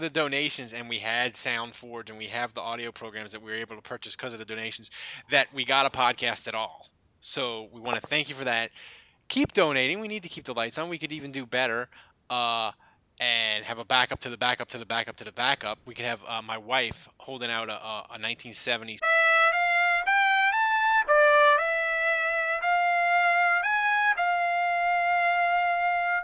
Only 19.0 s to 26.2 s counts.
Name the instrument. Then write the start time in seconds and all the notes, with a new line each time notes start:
trumpet
19.01 E5
19.52 F5
20.06 G5
20.52 A5
21.07 D5
21.57 E5
22.61 F5
23.62 G#5
24.17 F5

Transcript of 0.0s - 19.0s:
the donations, and we had SoundForge, and we have the audio programs that we were able to purchase because of the donations, that we got a podcast at all. So we want to thank you for that. Keep donating. We need to keep the lights on. We could even do better. Uh, and have a backup to the backup to the backup to the backup. We could have uh, my wife holding out a, a, a 1970s